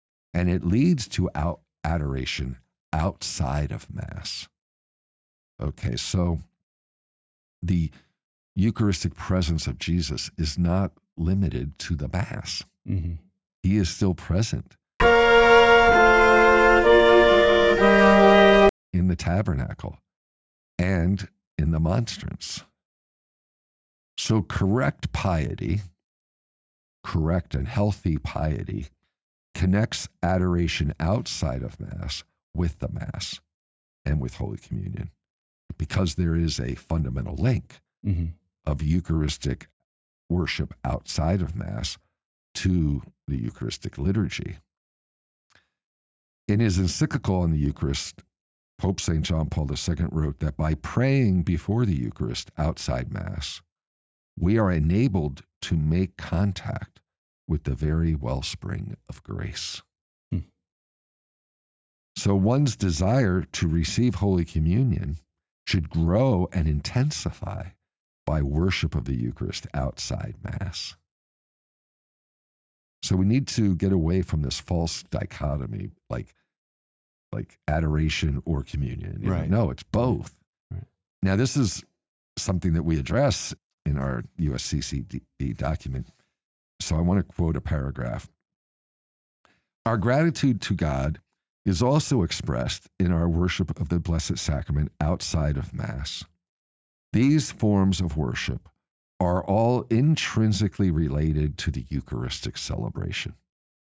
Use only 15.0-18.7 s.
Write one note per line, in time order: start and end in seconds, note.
15.00 15.92 A#3
15.00 15.91 A#4
15.00 15.91 C#5
15.00 16.83 F5
15.92 16.82 A3
15.92 17.77 F4
15.92 16.84 C5
16.82 17.28 A#3
16.82 18.69 A#4
16.82 17.75 D5
17.30 17.76 G#3
17.77 18.69 G3
17.77 18.69 G4
17.77 18.69 D#5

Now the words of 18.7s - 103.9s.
in the tabernacle and in the monstrance. So, correct piety, correct and healthy piety, connects adoration outside of Mass with the Mass and with Holy Communion because there is a fundamental link hmm of Eucharistic worship outside of Mass to the Eucharistic liturgy. In his encyclical on the Eucharist, Pope St. John Paul II wrote that by praying before the Eucharist outside Mass, we are enabled to make contact with the very wellspring of grace. Hmm. So one's desire to receive Holy Communion should grow and intensify by worship of the Eucharist outside Mass. So we need to get away from this false dichotomy, like like adoration or communion. You know, Right. No, it's both. Right. Now, this is something that we address in our USCCB document. So I want to quote a paragraph. Our gratitude to God is also expressed in our worship of the Blessed Sacrament outside of Mass. These forms of worship are all intrinsically related to the Eucharistic celebration.